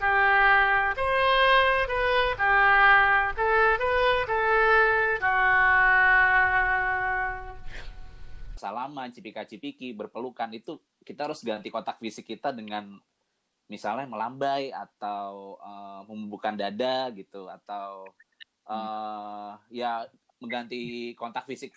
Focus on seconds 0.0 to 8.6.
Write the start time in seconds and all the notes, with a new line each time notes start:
0.00 G4
0.96 C5
1.87 B4
2.38 G4
3.37 A4
3.79 B4
4.27 A4
5.20 F#4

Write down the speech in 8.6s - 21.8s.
salaman, cipika-cipiki, berpelukan itu kita harus ganti kontak fisik kita dengan misalnya melambai atau eh, membubuhkan dada gitu atau eh, ya mengganti kontak fisik